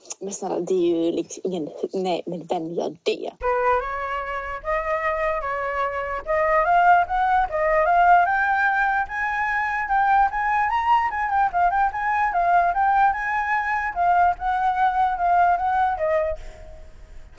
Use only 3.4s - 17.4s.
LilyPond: \new Staff \with { instrumentName = "flute" } { \time 4/4 \tempo 4 = 148 b'4 cis''2 dis''4~ | dis''4 cis''2 dis''4 | f''4 fis''4 dis''4 f''4 | g''2 gis''2 |
g''4 gis''4 ais''4 gis''8 g''8 | f''8 g''8 gis''4 f''4 g''4 | gis''2 f''4 fis''4~ | fis''4 f''4 fis''4 dis''4 | }